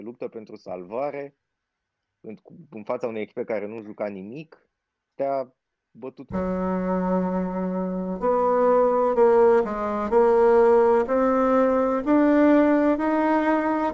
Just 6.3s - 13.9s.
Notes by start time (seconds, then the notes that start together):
6.32 F#3
8.20 B3
9.15 A#3
9.64 G#3
10.10 A#3
11.07 C4
12.05 D4
12.98 D#4